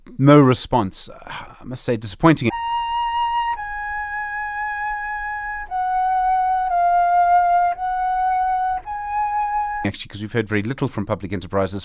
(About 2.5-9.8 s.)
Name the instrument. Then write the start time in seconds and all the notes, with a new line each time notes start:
flute
2.50 A#5
3.56 G#5
5.68 F#5
6.69 F5
7.75 F#5
8.85 G#5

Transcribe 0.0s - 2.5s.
no response. I must say, disappointing